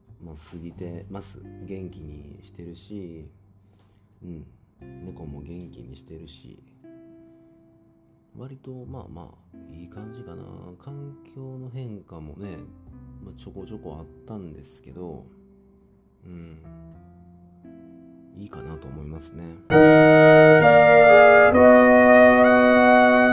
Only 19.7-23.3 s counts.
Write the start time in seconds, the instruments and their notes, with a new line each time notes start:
19.70 tuba D#3, trombone A#4, horn D#5, trumpet F#5
20.59 tuba A#3, horn D5, trumpet F5
21.08 trombone G#4
21.52 tuba B3, trombone F#4, trumpet D#5, horn D#5
22.43 trumpet F#5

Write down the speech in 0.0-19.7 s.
まあ、過ぎてます。元気にしてるしうん。猫も元気にしてるし。割とまあまあいい感じかな。環境の変化もねまあ、ちょこちょこあったんですけどうん。いいかなと思いますね。